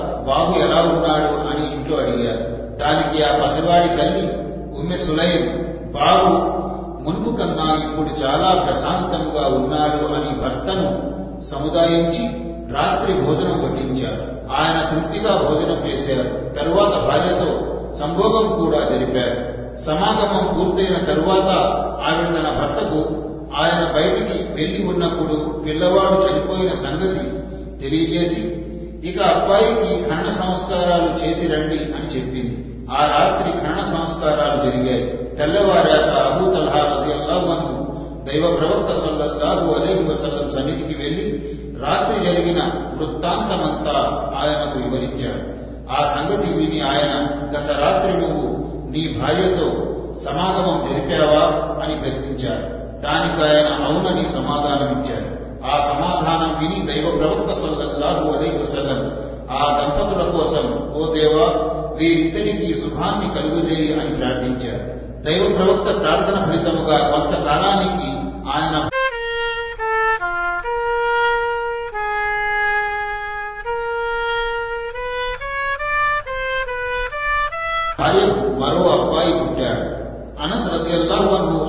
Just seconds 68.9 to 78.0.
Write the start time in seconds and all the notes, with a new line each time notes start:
68.91 C5
69.10 A#4
69.78 A4
70.19 F4
70.63 A#4
71.92 G#4
73.64 A#4
74.93 B4
75.40 C#5
75.78 D5
76.26 C5
76.66 B4
77.11 D5
77.51 E5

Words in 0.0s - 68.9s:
బాబు ఎలా ఉన్నాడు? అని ఇంట్లో అడిగారు. దానికి ఆ పసివాడి తల్లి ఉమ్మె సులైం బాబు మునుపు కన్నా ఇప్పుడు చాలా ప్రశాంతంగా ఉన్నాడు అని భర్తను సముదాయించి రాత్రి భోజనం వడ్డించారు. ఆయన తృప్తిగా భోజనం చేశారు. తరువాత భార్యతో సంభోగం కూడా జరిపారు. సమాగమం పూర్తయిన తరువాత ఆవిడ తన భర్తకు ఆయన బయటికి వెళ్ళి ఉన్నప్పుడు పిల్లవాడు చనిపోయిన సంగతి తెలియజేసి ఇక అబ్బాయికి ఖండ సంస్కారాలు చేసి రండి అని చెప్పింది. ఆ రాత్రి ఖండ సంస్కారాలు జరిగాయి. తెల్లవారాక అబూ తల్హా రజియల్లాహు దైవ ప్రవక్త సల్లల్లాహు అలైహి వసల్లం సన్నిధికి వెళ్ళి రాత్రి జరిగిన వృత్తాంతమంతా ఆయనకు వివరించారు ఆ సంగతి విని ఆయన గత రాత్రి నువ్వు నీ భార్యతో సమాగమం జరిపావా? అని ప్రశ్నించారు దానికి ఆయన అవునని సమాధానమిచ్చారు ఆ సమాధానం విని దైవ ప్రవక్త సల్లల్లాహు అలైహి వసల్లం ఆ దంపతుల కోసం ఓ దేవా వీరిద్దరికి శుభాన్ని కలుగుజేయి అని ప్రార్థించారు. దైవ ప్రవక్త ప్రార్థన ఫలితముగా కొంతకాలానికి ఆయన